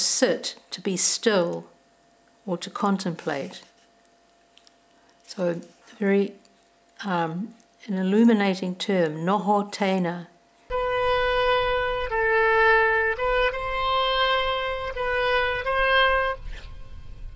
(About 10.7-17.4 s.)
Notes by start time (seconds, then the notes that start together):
10.70 B4
12.10 A4
13.17 B4
13.52 C5
14.95 B4
15.64 C5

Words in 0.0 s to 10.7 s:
sit, to be still, or to contemplate. So, very um, an illuminating term, noho tena,